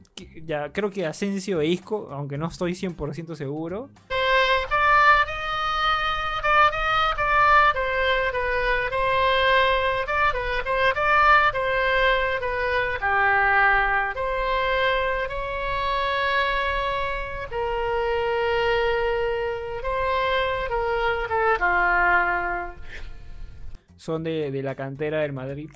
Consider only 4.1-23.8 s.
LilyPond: \new Staff \with { instrumentName = "oboe" } { \time 4/4 \tempo 4 = 103 c''4 d''4 dis''2 | d''8 dis''8. d''4 c''4 b'8.~ | b'16 c''2 d''8 b'8 c''8 d''16~ | d''8. c''4. b'4 g'8.~ |
g'4~ g'16 c''2 cis''8.~ | cis''2. ais'4~ | ais'2. c''4~ | c''8 ais'4 a'8 f'2 | }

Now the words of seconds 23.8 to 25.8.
son de, de la cantera del Madrid.